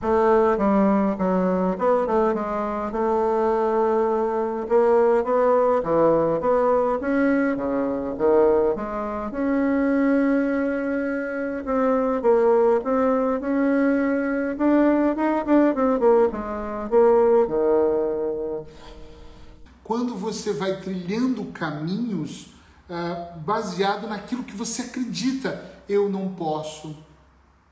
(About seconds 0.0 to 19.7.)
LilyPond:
\new Staff \with { instrumentName = "bassoon" } { \time 4/4 \tempo 4 = 103 a4 g4 fis4 b8 a8 | gis4 a2. | ais4 b4 e4 b4 | cis'4 cis4 dis4 gis4 |
cis'1 | c'4 ais4 c'4 cis'4~ | cis'4 d'4 dis'8 d'8 c'8 ais8 | gis4 ais4 dis2 | }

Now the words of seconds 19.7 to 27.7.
quando você vai trilhando caminhos uh, baseado naquilo que você acredita. Eu não posso,